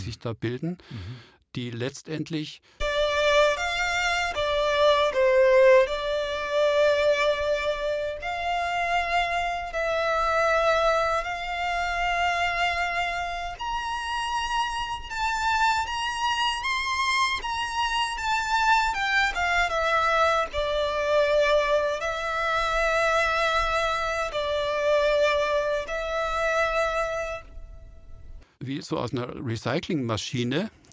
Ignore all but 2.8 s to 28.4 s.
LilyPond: \new Staff \with { instrumentName = "violin" } { \time 4/4 \tempo 4 = 78 d''4 f''4 d''4 c''4 | d''2. f''4~ | f''4 e''2 f''4~ | f''2 ais''2 |
a''4 ais''4 c'''4 ais''4 | a''4 g''8 f''8 e''4 d''4~ | d''4 e''2. | d''2 e''2 | }